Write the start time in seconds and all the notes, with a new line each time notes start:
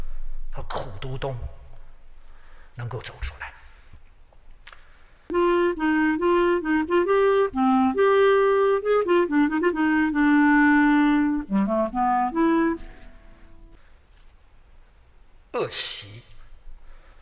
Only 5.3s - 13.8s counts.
5.30 F4
5.76 D#4
6.18 F4
6.61 D#4
6.88 F4
7.05 G4
7.53 C4
7.94 G4
8.82 G#4
9.05 F4
9.27 D4
9.48 D#4
9.60 F4
9.72 D#4
10.11 D4
11.48 G3
11.66 A3
11.92 B3
12.31 E4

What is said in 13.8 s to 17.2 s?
恶习，